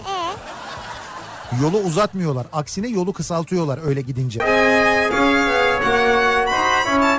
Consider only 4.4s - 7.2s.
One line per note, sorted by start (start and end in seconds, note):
4.40 5.10 C4
4.40 5.81 G#4
4.40 5.09 D#5
4.40 5.10 G#5
5.10 5.46 C#4
5.10 6.49 C#5
5.10 5.79 F5
5.46 5.81 B3
5.81 6.51 A#3
5.81 6.84 F#4
5.81 6.46 F#5
6.46 6.85 D#4
6.46 6.84 C5
6.46 6.97 B5
6.84 7.18 C#4
6.84 7.18 E4
6.84 7.18 C#5
7.01 7.18 A5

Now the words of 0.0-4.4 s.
E, Yolu uzatmıyorlar. Aksine yolu kısaltıyorlar öyle gidince.